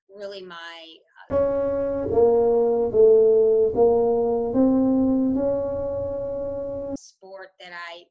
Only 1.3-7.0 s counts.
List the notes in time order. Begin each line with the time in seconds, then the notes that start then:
1.30 C#4
2.10 A#3
2.91 A3
3.75 A#3
4.53 C4
5.34 C#4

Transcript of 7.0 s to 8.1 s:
sport that I